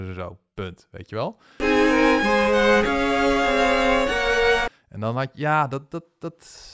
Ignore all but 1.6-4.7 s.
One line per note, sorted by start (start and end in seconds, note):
1.60 2.21 C4
1.60 2.23 D#4
1.60 1.89 G#4
1.60 2.52 G#5
1.89 2.20 A#4
2.21 2.83 G#3
2.21 4.09 G#4
2.21 2.83 C5
2.52 2.83 F#5
2.83 3.44 C#4
2.83 4.68 C#5
2.83 4.06 F5
3.44 4.06 C4
4.06 4.68 A#3
4.06 4.68 A#4
4.06 4.68 F#5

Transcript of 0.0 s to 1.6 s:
ze zo, punt, weet je wel.